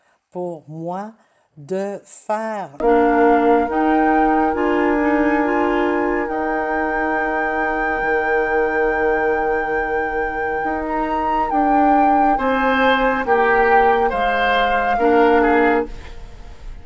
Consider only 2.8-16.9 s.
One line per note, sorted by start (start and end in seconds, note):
2.80 3.67 A#3
2.80 3.68 D4
2.80 12.37 A#4
2.80 3.68 F5
3.67 4.54 D#4
3.67 4.53 D#4
3.67 4.54 G5
4.53 6.28 D4
4.53 4.96 F4
4.53 6.27 G#5
5.00 5.43 D#4
5.43 6.27 F4
6.27 14.97 D#4
6.27 8.01 D#4
6.27 10.84 G5
8.01 10.62 D#3
10.63 11.50 D#4
10.88 11.50 A#5
11.50 12.37 D4
11.50 12.37 G5
12.37 13.24 C4
12.37 13.25 C5
12.37 13.24 G#5
13.25 14.12 A#3
13.25 14.09 G4
13.25 14.11 G5
14.09 14.97 G#3
14.09 14.96 C5
14.09 15.85 F5
14.97 15.84 A#3
14.97 15.86 D4
14.97 15.42 A#4
15.42 15.85 G#4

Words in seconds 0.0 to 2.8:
pour moi de faire